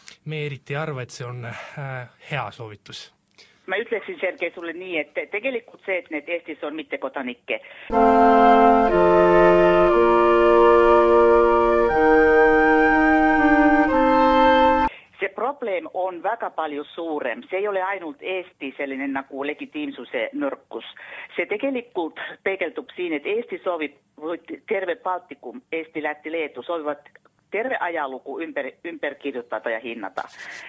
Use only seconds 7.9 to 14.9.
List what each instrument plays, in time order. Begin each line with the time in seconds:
7.90 bassoon A3, clarinet C4, oboe C5, flute F5
8.88 bassoon F3, clarinet F4, oboe A4, flute D#5
9.89 bassoon A#3, oboe A#4, flute D5
11.88 bassoon D#3, clarinet D#4, flute G5
12.90 bassoon D#4
13.37 bassoon D4
13.87 bassoon C4, oboe C5, flute A5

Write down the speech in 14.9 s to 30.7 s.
see probleem on väga palju suurem, see ei ole ainult Eesti selline nagu legitiimsuse nõrkus. see tegelikult peegeldub siin, et Eesti soovib, terve Baltikum, Eesti, Läti, Leedu soovivad terve ajalugu ümber, ümber kirjutada ja hinnata